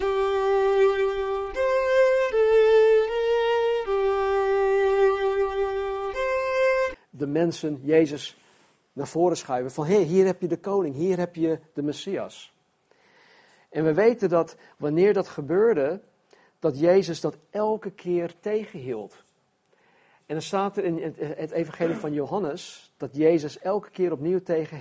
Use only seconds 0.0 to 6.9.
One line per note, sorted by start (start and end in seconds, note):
0.00 1.53 G4
1.55 2.31 C5
2.31 3.08 A4
3.08 3.85 A#4
3.85 6.14 G4
6.14 6.90 C5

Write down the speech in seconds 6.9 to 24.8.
de mensen Jezus naar voren schuiven van hé, hey, hier heb je de koning, hier heb je de Messias. En we weten dat wanneer dat gebeurde, dat Jezus dat elke keer tegenhield. En dan staat er in het evangelie van Johannes dat Jezus elke keer opnieuw tegen